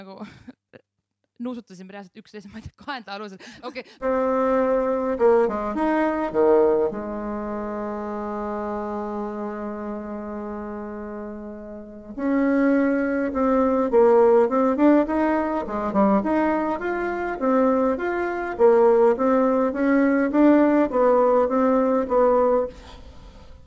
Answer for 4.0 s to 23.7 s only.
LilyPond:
\new Staff \with { instrumentName = "bassoon" } { \time 4/4 \tempo 4 = 103 c'2 ais8 gis8 dis'4 | dis4 gis2.~ | gis1~ | gis2 cis'2 |
c'4 ais4 c'8 d'8 dis'4 | gis8 g8 dis'4 f'4 c'4 | f'4 ais4 c'4 cis'4 | d'4 b4 c'4 b4 | }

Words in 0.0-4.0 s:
nagu nuusutasime reaalselt üksteise, ma ei tea, kaenda alusel. okei okay,,